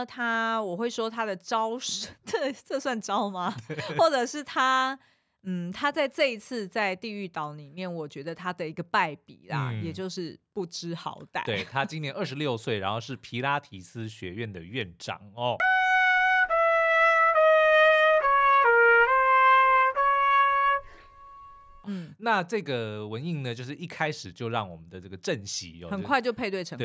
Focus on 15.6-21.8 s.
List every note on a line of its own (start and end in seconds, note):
15.60 16.47 F#5
16.49 17.34 E5
17.34 18.21 D#5
18.21 18.64 C#5
18.64 19.06 A#4
19.06 19.93 C5
19.95 20.82 C#5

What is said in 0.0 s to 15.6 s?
他我会说他的招式， 这这算招吗？或者是他？嗯，他在这一次在地狱岛里面，我觉得他的一个败笔啦，嗯、也就是不知好歹。对， 他今年二十六岁，然后是皮拉提斯学院的院长哦。